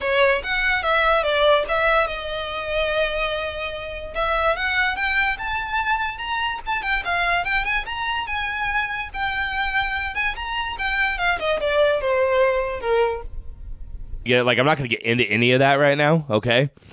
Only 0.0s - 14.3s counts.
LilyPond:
\new Staff \with { instrumentName = "violin" } { \time 4/4 \tempo 4 = 145 cis''4 fis''4 e''4 d''4 | e''4 dis''2.~ | dis''2 e''4 fis''4 | g''4 a''2 ais''4 |
a''8 g''8 f''4 g''8 gis''8 ais''4 | gis''2 g''2~ | g''8 gis''8 ais''4 g''4 f''8 dis''8 | d''4 c''2 ais'4 | }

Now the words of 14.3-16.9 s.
get it. Like, I'm not going to get into any of that right now. Okay.